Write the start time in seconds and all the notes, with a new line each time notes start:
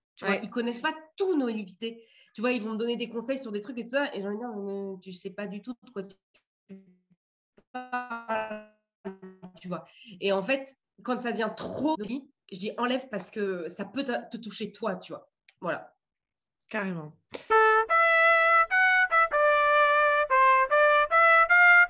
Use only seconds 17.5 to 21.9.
17.50 A4
17.89 E5
18.69 F#5
19.10 E5
19.32 D5
20.29 C5
20.70 D5
21.10 E5
21.48 F5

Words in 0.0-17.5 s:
Tu vois, ils connaissent pas tous nos limités. Tu vois, ils vont me donner des conseils sur des trucs et tout ça. Et j'ai envie de dire, tu sais pas du tout de quoi tu tu vois. Et en fait, quand ça devient trop, je dis enlève parce que ça peut te toucher toi, tu vois. Voilà. Carrément.